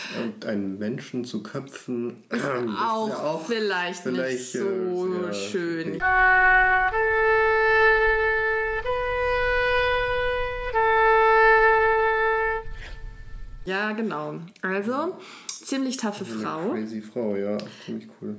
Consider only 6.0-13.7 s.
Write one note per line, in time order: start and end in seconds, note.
6.00 6.91 F#4
6.91 8.82 A4
8.84 10.73 B4
10.73 12.64 A4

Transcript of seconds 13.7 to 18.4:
Ja, genau. Also, ziemlich taffe Frau. Crazy Frau, ja, ziemlich cool.